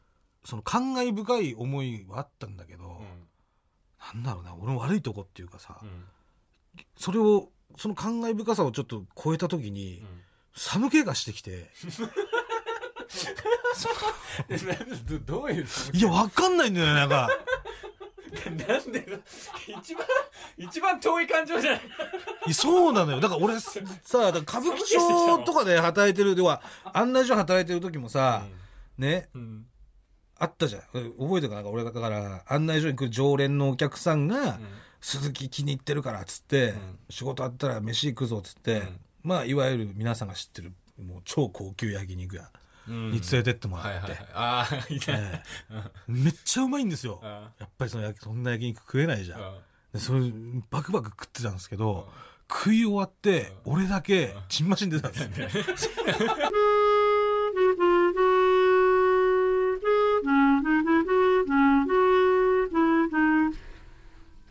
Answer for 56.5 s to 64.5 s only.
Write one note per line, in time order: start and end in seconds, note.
56.50 57.52 G#4
57.52 57.73 F#4
57.77 58.13 F4
58.13 59.77 F#4
59.81 60.22 G#4
60.22 60.61 C#4
60.61 60.82 D#4
60.83 61.03 E4
61.04 61.44 F#4
61.44 61.85 C#4
61.85 62.67 F#4
62.71 63.08 E4
63.08 63.50 D#4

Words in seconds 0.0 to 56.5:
その感慨深い思いはあったんだけど、うん。なんだろうな、俺の悪いとこっていうかさ、うん。それを、その感慨深さをちょっと超えた時に、うん。寒気がしてきて、ど どういういや、わかんないんだよね、なんか。なんで一番、一番遠い感情じゃない？そうなのよ。だから俺さ、歌舞伎町とかで働いてる、では、案内所働いてる時もさ、ね、うん。あったじゃん。え覚えてるか？なんか俺がだから、案内所に来る常連のお客さんが、うん。鈴木気に入ってるから、つって、ん。仕事あったら飯行くぞ、つって、ん。まあ、いわゆる皆さんが知ってる、もう超高級焼肉屋。うんに連れてってもらって。ああ、めっちゃうまいんですよ。あやっぱりその焼きそんな焼肉食えないじゃん。あでそれ、バクバク食ってたんですけど、食い終わって、俺だけ、チンマシン出たんですよ。